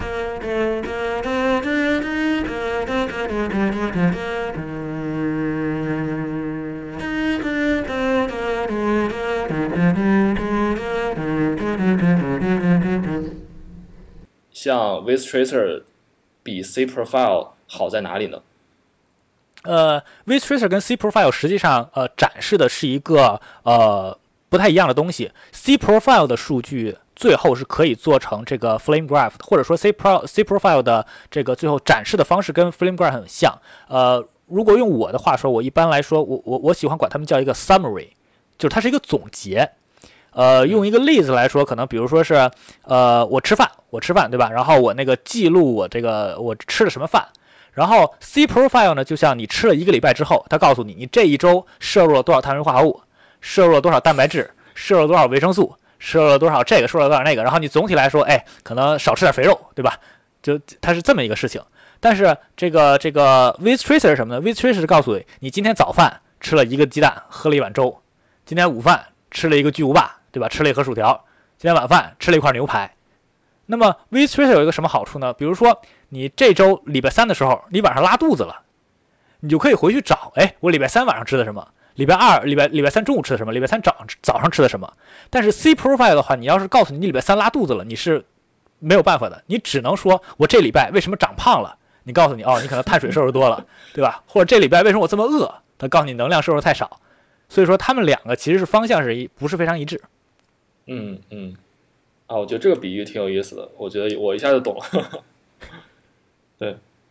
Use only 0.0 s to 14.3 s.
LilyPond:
\new Staff \with { instrumentName = "cello" } { \time 4/4 \tempo 4 = 145 ais4 a4 ais4 c'4 | d'4 dis'4 ais4 c'8 ais8 | gis8 g8 gis8 f8 ais4 dis4~ | dis1~ |
dis4 dis'4 d'4 c'4 | ais4 gis4 ais4 dis8 f8 | g4 gis4 ais4 dis4 | gis8 fis8 f8 cis8 fis8 f8 fis8 dis8 | }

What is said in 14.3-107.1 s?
像 with tracer。比 C Profile 好在哪里呢？呃，With Tracer 跟 C Profile 实际上呃展示的是一个呃 不太一样的东西。C Profile 的数据最后是可以做成这个 Flame Graph，或者说 C Pro C Profile 的这个最后展示的方式跟 Flame Graph 很像。呃，如果用我的话说，我一般来说，我我我喜欢管它们叫一个 Summary，就是它是一个总结。呃，用一个例子来说，可能比如说是，呃，我吃饭，我吃饭，对吧？然后我那个记录我这个我吃了什么饭。然后 C Profile 呢，就像你吃了一个礼拜之后，它告诉你你这一周摄入了多少碳水化合物，摄入了多少蛋白质，摄入了多少维生素，摄入了多少这个，摄入了多少那个。然后你总体来说，哎，可能少吃点肥肉，对吧？就它是这么一个事情。但是这个这个 With Tracer 是什么呢？With Tracer 告诉你，你今天早饭吃了一个鸡蛋，喝了一碗粥，今天午饭吃了一个巨无霸。对吧？吃了一盒薯条，今天晚饭吃了一块牛排。那么 v t r a c e r 有一个什么好处呢？比如说你这周礼拜三的时候，你晚上拉肚子了，你就可以回去找，哎，我礼拜三晚上吃的什么？礼拜二、礼拜礼拜三中午吃的什么？礼拜三早上早上吃的什么？但是 C Profile 的话，你要是告诉你你礼拜三拉肚子了，你是 没有办法的，你只能说我这礼拜为什么长胖了？你告诉你哦，你可能碳水摄入多了，对吧？或者这礼拜为什么我这么饿？他告诉你能量摄入太少。所以说他们两个其实是方向是一不是非常一致。嗯嗯，啊，我觉得这个比喻挺有意思的，我觉得我一下就懂了。对，